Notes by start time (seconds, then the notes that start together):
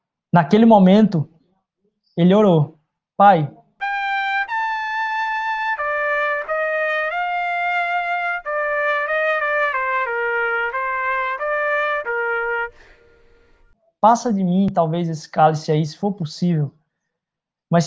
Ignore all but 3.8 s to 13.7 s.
3.80 G5
4.47 A5
5.77 D5
6.47 D#5
7.10 F5
8.45 D5
9.07 D#5
9.40 D5
9.73 C5
10.06 A#4
10.72 C5
11.39 D5
12.05 A#4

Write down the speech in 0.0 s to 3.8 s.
naquele momento, ele orou: Pai,